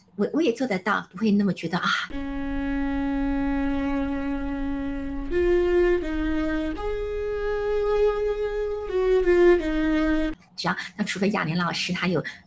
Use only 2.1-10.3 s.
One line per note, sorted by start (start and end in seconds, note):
2.10 5.31 C#4
5.31 6.02 F4
6.02 6.73 D#4
6.76 8.89 G#4
8.89 9.24 F#4
9.24 9.59 F4
9.60 10.31 D#4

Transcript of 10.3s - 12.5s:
只要那除非亚玲老师他有